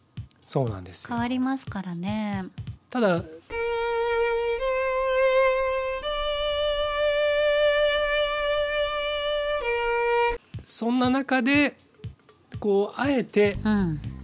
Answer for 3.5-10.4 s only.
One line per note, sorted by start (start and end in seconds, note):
3.50 4.58 A#4
4.58 6.02 C5
6.02 9.61 D5
9.61 10.33 A#4